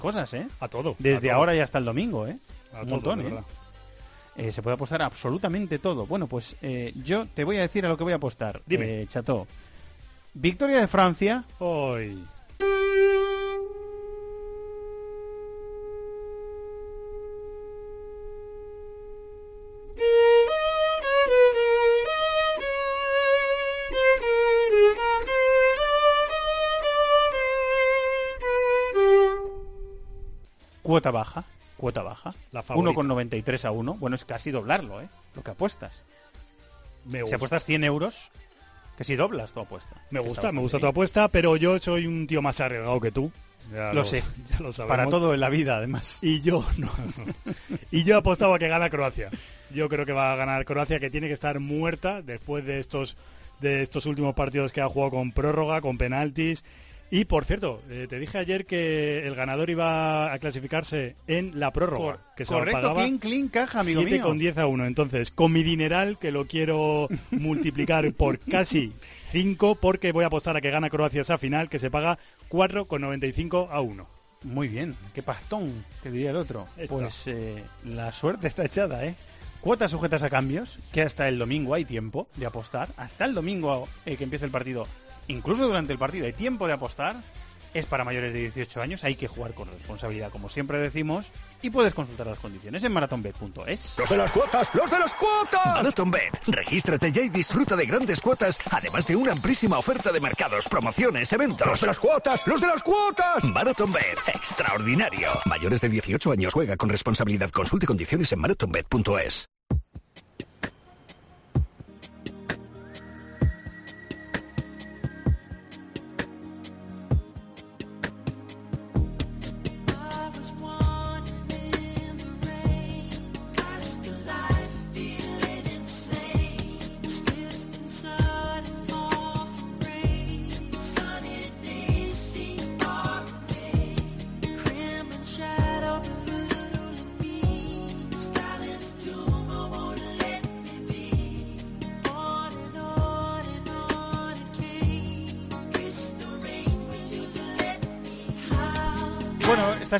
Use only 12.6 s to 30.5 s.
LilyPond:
\new Staff \with { instrumentName = "violin" } { \time 4/4 \tempo 4 = 114 g'2 gis'2~ | gis'1~ | gis'1~ | gis'2 ais'4 dis''4 |
cis''8 b'8 ais'4 dis''4 cis''4~ | cis''4. c''8 ais'4 gis'8 ais'8 | c''4 d''4 dis''4 d''4 | c''2 b'4 g'4 | }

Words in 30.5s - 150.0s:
Cuota baja. Cuota baja. La 1,93 a 1. Bueno, es casi doblarlo, ¿eh? Lo que apuestas. Si apuestas 100 euros, que si doblas tu apuesta. Me gusta, me gusta tu apuesta, pero yo soy un tío más arriesgado que tú. lo, sé, Para todo en la vida, además. Y yo no. y yo apostaba a que gana Croacia. Yo creo que va a ganar Croacia, que tiene que estar muerta después de estos de estos últimos partidos que ha jugado con prórroga, con penaltis. Y por cierto, eh, te dije ayer que el ganador iba a clasificarse en la prórroga. que se correcto, clean, clean, caja, amigo 7 con 10 a 1. Entonces, con mi dineral, que lo quiero multiplicar por casi 5, porque voy a apostar a que gana Croacia esa final, que se paga 4,95 a 1. Muy bien, qué pastón, que diría el otro. Pues eh, la suerte está echada, ¿eh? Cuotas sujetas a cambios, que hasta el domingo hay tiempo de apostar. Hasta el domingo eh, que empiece el partido, incluso durante el partido hay tiempo de apostar. Es para mayores de 18 años, hay que jugar con responsabilidad, como siempre decimos, y puedes consultar las condiciones en marathonbet.es. ¡Los de las cuotas! ¡Los de las cuotas! Marathonbet. Regístrate ya y disfruta de grandes cuotas, además de una amplísima oferta de mercados, promociones, eventos. ¡Los de las cuotas! ¡Los de las cuotas! Marathonbet. Extraordinario. Mayores de 18 años juega con responsabilidad. Consulte condiciones en marathonbet.es. está